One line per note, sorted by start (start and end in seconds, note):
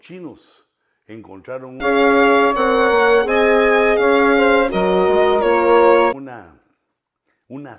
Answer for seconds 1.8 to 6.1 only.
1.80 2.53 C#4
1.80 2.53 G#4
1.80 3.25 C#5
1.80 2.52 F5
2.55 2.91 C4
2.55 3.21 A#4
2.55 3.27 F#5
2.91 3.24 A#3
3.21 3.97 C4
3.21 4.66 G#4
3.21 3.99 D#5
3.21 3.96 G#5
3.96 4.70 C#4
3.96 4.35 C#5
3.96 4.68 F5
4.36 4.70 C5
4.68 5.07 F#3
4.68 5.41 F#4
4.68 6.13 A#4
4.68 5.41 D#5
5.07 5.42 G#3
5.41 6.13 A#3
5.41 6.13 F4
5.41 6.13 C#5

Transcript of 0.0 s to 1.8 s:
chinos encontraron